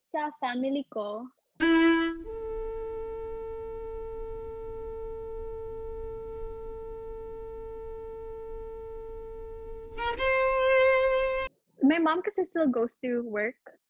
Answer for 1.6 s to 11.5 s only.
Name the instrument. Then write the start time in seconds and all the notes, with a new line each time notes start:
violin
1.60 E4
2.23 A4
9.98 A#4
10.18 C5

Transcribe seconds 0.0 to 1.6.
sa family ko,